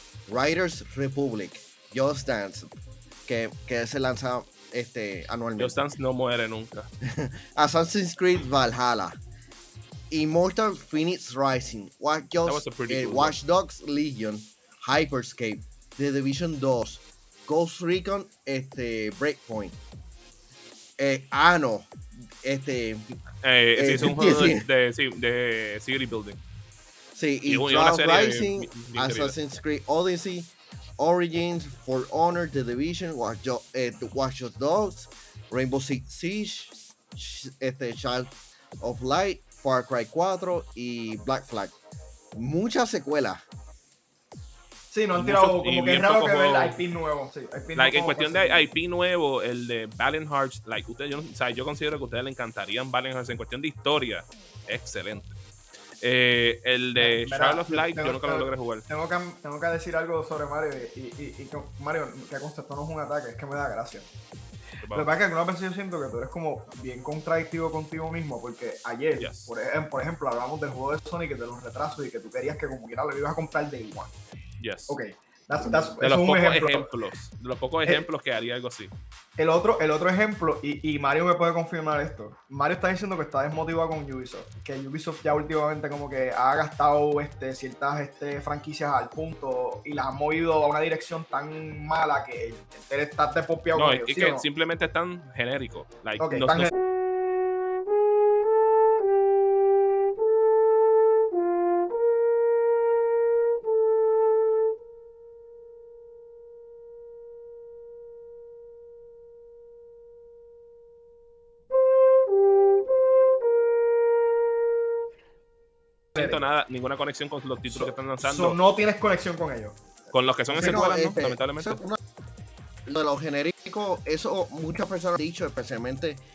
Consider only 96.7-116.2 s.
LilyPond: \new Staff \with { instrumentName = "horn" } { \time 4/4 \tempo 4 = 104 fis'2 gis'4 a'4 | g'2 a'2 | f'4 ais'2. | a'2 ais'2~ |
ais'1~ | ais'1~ | ais'2 c''4 g'4 | c''4 ais'2. | }